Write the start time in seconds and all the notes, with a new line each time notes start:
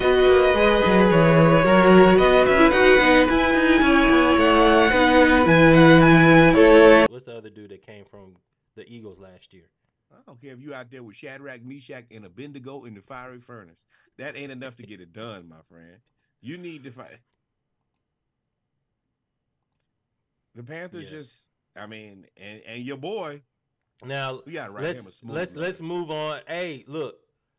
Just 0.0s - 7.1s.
0.00 B3 F#4 B4 D#5
0.27 A#3
0.54 G#3 G#4
0.85 F#3
1.10 E3 C#5
1.63 F#3 F#4 A#4
2.17 B3 B4 D#5
2.46 C#4 E5
2.58 E4
2.70 D#4 F#4 F#5
3.00 B3 D#4
3.27 E4 G#5
3.54 D#4
3.81 C#4 C#5
4.09 B3
4.37 A3 F#5
4.90 B3 D#4 B4
5.44 E3 E4 G#5
5.73 F#5
6.01 G#5
6.54 A3 A4 C#5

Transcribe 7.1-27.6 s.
What's the other dude that came from the Eagles last year? I don't care if you out there with Shadrach, Meshach, and Abednego in the fiery furnace. That ain't enough to get it done, my friend. You need to fight. The Panthers Yeah. just, I mean, and and your boy, Now we got write let's him a smooth. let's let's move on. Hey, look,